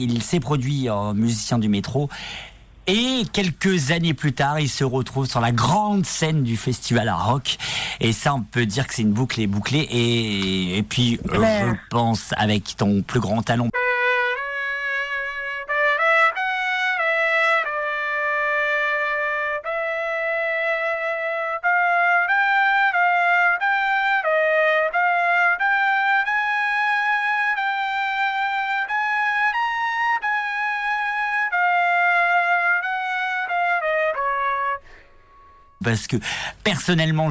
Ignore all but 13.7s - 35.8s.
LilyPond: \new Staff \with { instrumentName = "trumpet" } { \time 4/4 \tempo 4 = 91 b'4 cis''2 d''8 e''8 | fis''4 e''4 d''2~ | d''4 e''2. | f''4 g''4 f''4 g''4 |
dis''4 f''4 g''4 gis''4~ | gis''4 g''2 gis''4 | ais''4 gis''2 f''4~ | f''4 fis''4 f''8 dis''8 cis''4 | }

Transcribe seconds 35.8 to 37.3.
parce que personnellement,